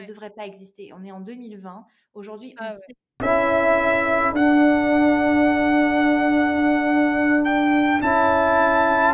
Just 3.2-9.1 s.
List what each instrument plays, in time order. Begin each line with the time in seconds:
3.20 tuba C#4, trombone E4, horn A4, trumpet E5
4.32 tuba D4, trombone D4, trumpet F#5
7.44 trumpet G5
8.01 tuba C#4, trombone E4, trumpet A5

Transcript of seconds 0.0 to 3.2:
devrait pas exister. On est en 2020. Aujourd'hui, on Ah sait